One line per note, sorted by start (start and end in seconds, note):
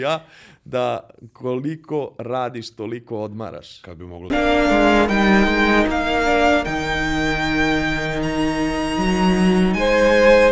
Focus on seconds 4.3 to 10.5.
4.30 4.69 A#3
4.30 5.08 D4
4.30 9.76 A#4
4.30 5.08 F5
4.69 5.08 G#3
5.08 5.46 G3
5.08 6.25 D#4
5.08 5.86 G5
5.46 5.85 G#3
5.87 6.65 A#3
5.87 6.64 F5
6.25 6.64 D4
6.64 8.97 D#3
6.64 10.52 D#4
6.64 8.20 G5
8.22 9.73 A#5
8.97 9.75 F#3
9.73 10.52 G#3
9.73 10.52 C5
9.73 10.51 G#5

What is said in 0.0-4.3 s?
ja, da koliko radiš, toliko odmaraš. kad bi moglo